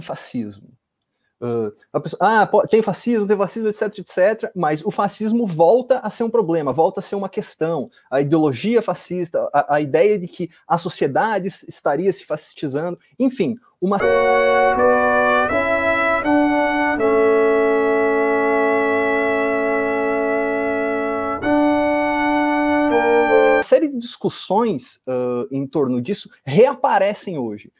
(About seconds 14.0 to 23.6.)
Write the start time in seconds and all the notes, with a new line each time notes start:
14.00 A#3 F#4 C#5 F#5
14.75 B3 B4 D5
15.48 C#4 E4 A4 E5
16.22 D4 F#5
16.96 A3 C#4 E5
21.42 D4 F#5
22.90 A#3 A#4 G5
23.26 A3 C5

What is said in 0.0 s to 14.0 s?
fascismo. Uh, pessoa, ah, tem fascismo, tem fascismo, etc, etc, mas o fascismo volta a ser um problema, volta a ser uma questão. A ideologia fascista, a, a ideia de que a sociedade estaria se fascistizando, enfim, uma